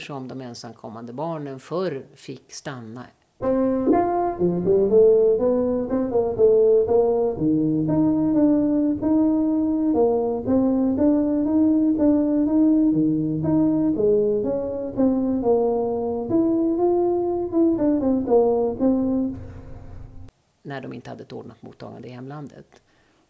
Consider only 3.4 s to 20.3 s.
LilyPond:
\new Staff \with { instrumentName = "tuba" } { \time 4/4 \tempo 4 = 121 c'4 f'4 f8 g8 a4 | b4 c'8 ais8 a4 ais4 | dis4 dis'4 d'4~ d'16 dis'8.~ | dis'4~ dis'16 ais4 c'4 d'8.~ |
d'16 dis'4 d'4 dis'4 dis8.~ | dis16 dis'4 gis4 cis'4 c'8.~ | c'16 ais4.~ ais16 e'4 f'4~ | f'8 e'8 d'8 c'8 ais4 c'4 | }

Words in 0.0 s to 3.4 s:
som de ensamkommande barnen förr fick stanna